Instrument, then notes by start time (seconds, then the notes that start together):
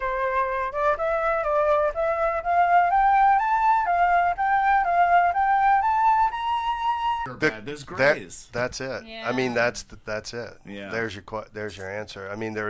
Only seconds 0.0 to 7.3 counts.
flute
0.00 C5
0.72 D5
0.97 E5
1.43 D5
1.94 E5
2.43 F5
2.90 G5
3.38 A5
3.86 F5
4.37 G5
4.84 F5
5.33 G5
5.81 A5
6.30 A#5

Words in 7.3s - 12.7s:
or the- bad. There's that- grays. that's it. I mean, that's the, that's it. Yeah. There's your que- there's your answer. I mean, there